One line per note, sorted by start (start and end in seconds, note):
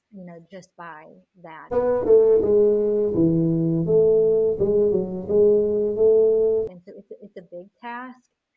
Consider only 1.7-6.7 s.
1.71 2.05 B3
2.05 2.41 A3
2.41 3.13 G#3
3.14 3.86 E3
3.86 4.57 A3
4.59 4.91 G#3
4.91 5.27 F#3
5.28 5.96 G#3
5.96 6.67 A3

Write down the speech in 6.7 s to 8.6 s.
And so it's it's a big task,